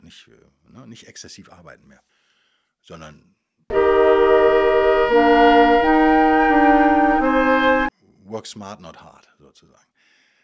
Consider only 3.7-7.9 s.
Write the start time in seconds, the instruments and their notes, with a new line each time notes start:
3.70 bassoon D#3, clarinet G4, oboe A#4, flute D#5
5.08 bassoon A#3, clarinet D4, flute F5
5.80 clarinet D#4, bassoon D#4, flute G5
6.48 bassoon D4
7.19 bassoon C4, oboe C5, flute G#5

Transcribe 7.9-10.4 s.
work smart, not hard sozusagen.